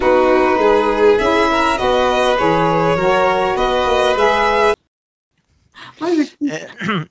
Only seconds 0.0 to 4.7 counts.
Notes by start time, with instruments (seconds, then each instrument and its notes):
0.00 tuba B3, saxophone D#4, violin F#4 B4
0.57 tuba G#3, violin G#4
1.18 tuba C#4, saxophone E4, violin E5
1.50 violin A#4
1.75 tuba B3, saxophone F#4, violin B4 D#5
2.38 tuba E3, saxophone G#4, violin C#5
2.95 tuba F#3, saxophone F#4, violin A#4
3.55 tuba B3, violin B4 D#5
3.86 tuba A#3
4.15 tuba G#3, saxophone G#4, violin E5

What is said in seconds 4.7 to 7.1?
Moi, je Euh,